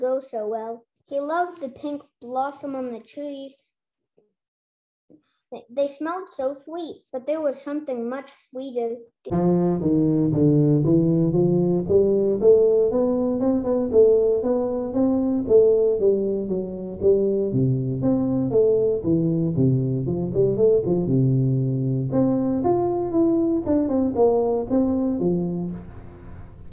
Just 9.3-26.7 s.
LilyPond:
\new Staff \with { instrumentName = "tuba" } { \time 4/4 \tempo 4 = 117 f4 dis4 d4 e4 | f4 g4 a4 b4 | c'8 b8 a4 b4 c'4 | a4 g4 fis4 g4 |
c4 c'4 a4 e4 | c4 f8 g8 a8 f8 c4~ | c4 c'4 f'4 e'4 | d'8 c'8 ais4 c'4 f4 | }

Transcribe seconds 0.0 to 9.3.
go so well. He loved the pink blossom on the trees. They- smelled so sweet, but there was something much sweeter. Do